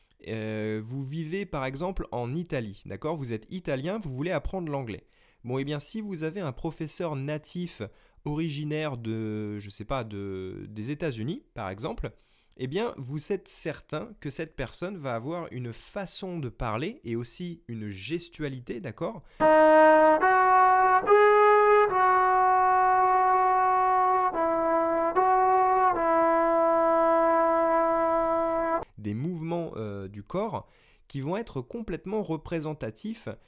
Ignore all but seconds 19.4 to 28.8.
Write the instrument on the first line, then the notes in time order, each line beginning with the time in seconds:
trombone
19.40 D#4
20.20 F#4
21.06 G#4
21.89 F#4
24.33 E4
25.15 F#4
25.94 E4